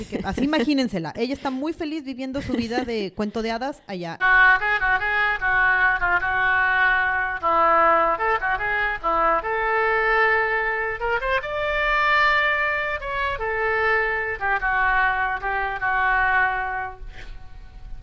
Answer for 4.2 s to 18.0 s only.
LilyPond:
\new Staff \with { instrumentName = "oboe" } { \time 4/4 \tempo 4 = 150 fis'4 gis'8 fis'8 gis'4 fis'4~ | fis'8 f'8 fis'2. | e'2 a'8 fis'8 gis'4 | e'4 a'2.~ |
a'4 ais'8 c''8 d''2~ | d''2 cis''4 a'4~ | a'4. g'8 fis'2 | g'4 fis'2. | }